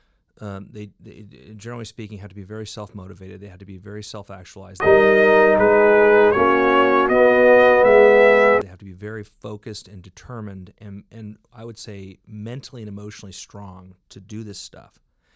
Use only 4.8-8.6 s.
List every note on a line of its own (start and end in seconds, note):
4.80 5.58 G3
4.80 6.35 D#4
4.80 5.57 A#4
4.80 5.56 D#5
5.57 6.34 G#3
5.57 6.33 G#4
5.57 6.31 B4
6.31 7.09 A#3
6.31 7.11 C#4
6.31 7.85 F#4
6.31 7.07 C#5
7.08 7.83 B3
7.08 8.61 B3
7.08 7.83 D#5
7.83 8.59 G#3
7.83 8.61 G#4
7.83 8.59 E5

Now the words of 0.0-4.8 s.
Um, they, they, generally speaking, have to be very self motivated. They have to be very self actualized.